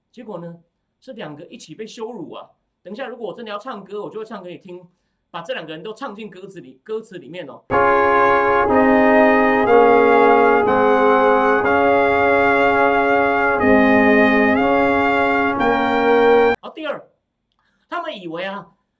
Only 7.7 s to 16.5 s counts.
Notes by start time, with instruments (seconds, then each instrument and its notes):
7.70 tuba C#4, trombone F4, horn G#4, trumpet C#5
8.68 tuba C4, trombone D#4, trumpet D#5
9.65 tuba A#3, trombone C#4, trumpet F5
10.64 tuba G#3, trombone C4, trumpet F#5
11.63 tuba C#4, trombone C#4, trumpet F5
13.59 trombone G#3, tuba C4, trumpet D#5
14.55 tuba C#4, trombone C#4, trumpet F5
15.57 tuba A#3, horn A#4, trumpet G5